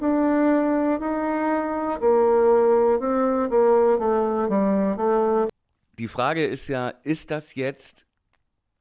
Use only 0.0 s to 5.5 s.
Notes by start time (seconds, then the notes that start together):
0.00 D4
0.99 D#4
2.00 A#3
2.99 C4
3.50 A#3
3.98 A3
4.48 G3
4.96 A3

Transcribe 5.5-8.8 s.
die Frage ist ja, ist das jetzt,